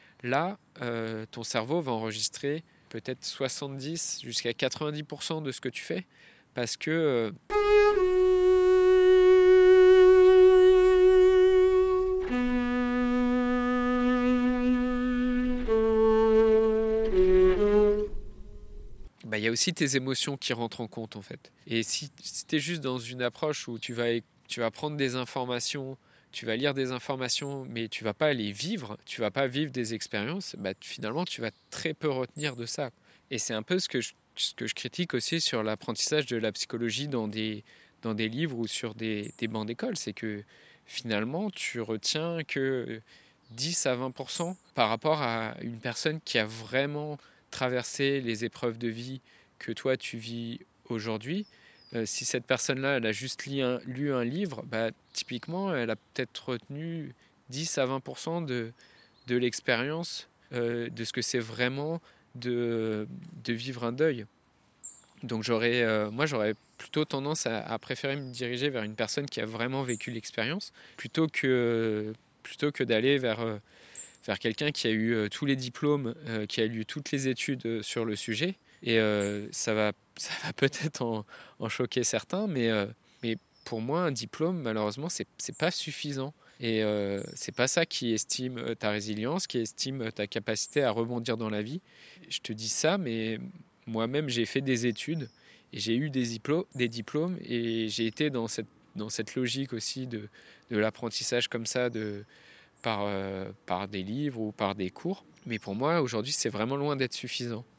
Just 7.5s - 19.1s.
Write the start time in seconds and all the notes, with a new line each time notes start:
7.50 G#4
7.95 F#4
12.29 B3
15.67 A3
17.11 F#3
17.56 G#3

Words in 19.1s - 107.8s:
bah, il y a aussi tes émotions qui rentrent en compte en fait. Et si, si tu es juste dans une approche où tu vas tu vas prendre des informations, tu vas lire des informations, mais tu vas pas les vivre, tu vas pas vivre des expériences, bah, finalement, tu vas très peu retenir de ça. Et c'est un peu ce que je, critique aussi sur l'apprentissage de la psychologie dans des, dans des livres ou sur des, des bancs d'école, c'est que finalement, tu retiens que 10 à 20% par rapport à une personne qui a vraiment traversé les épreuves de vie que toi tu vis aujourd'hui, euh, si cette personne-là, elle a juste lu un, livre, bah, typiquement, elle a peut-être retenu 10 à 20% de, de l'expérience euh, de ce que c'est vraiment de, vivre un deuil. Donc j'aurais, euh, moi, j'aurais plutôt tendance à, préférer me diriger vers une personne qui a vraiment vécu l'expérience plutôt que, plutôt que d'aller vers, vers quelqu'un qui a eu tous les diplômes, qui a lu toutes les études sur le sujet. Et ça va ça va peut-être en, choquer certains, mais, euh, mais pour moi, un diplôme, malheureusement, c'est n'est pas suffisant. Et euh, c'est pas ça qui estime euh, ta résilience, qui estime ta capacité à rebondir dans la vie. Je te dis ça, mais moi-même, j'ai fait des études et j'ai eu des, diplômes, et j'ai été dans cette, logique aussi de, l'apprentissage comme ça euh, par des livres ou par des cours. Mais pour moi, aujourd'hui, c'est vraiment loin d'être suffisant.